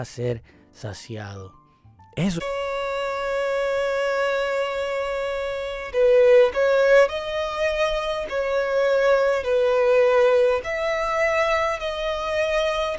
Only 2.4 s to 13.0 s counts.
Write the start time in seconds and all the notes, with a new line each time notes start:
2.40 C#5
5.93 B4
6.53 C#5
7.08 D#5
8.29 C#5
9.43 B4
10.64 E5
11.79 D#5